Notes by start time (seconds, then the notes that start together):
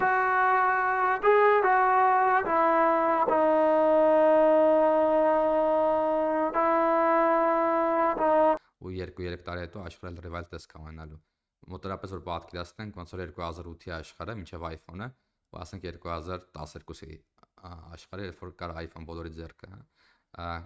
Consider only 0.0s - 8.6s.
0.00 F#4
1.22 G#4
1.63 F#4
2.45 E4
3.28 D#4
6.53 E4
8.17 D#4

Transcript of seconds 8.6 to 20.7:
ու 2-3 տարի հետո աշխարհը լրիվ տեսք ունենալու։ Մոտորապես որ պատկերացնենք ոնց որ 2008-ի աշխարհը մինչև iPhone-ը, ու ասենք 2012-ի աշխարհը, երբ որ կար iPhone բոլորի ձեռքը, հա,